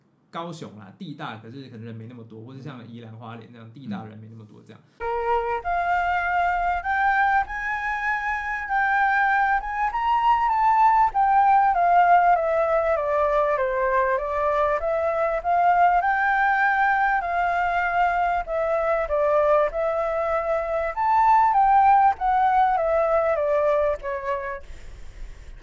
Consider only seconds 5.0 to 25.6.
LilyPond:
\new Staff \with { instrumentName = "flute" } { \time 4/4 \tempo 4 = 98 ais'4 f''2 g''4 | gis''2 g''4. gis''8 | ais''4 a''4 g''4 f''4 | e''4 d''4 c''4 d''4 |
e''4 f''4 g''2 | f''2 e''4 d''4 | e''2 a''4 g''4 | fis''4 e''4 d''4 cis''4 | }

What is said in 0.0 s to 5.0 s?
高雄啦，地大可是可能人没那么多，或者像宜兰花莲那样地大人没那么多这样。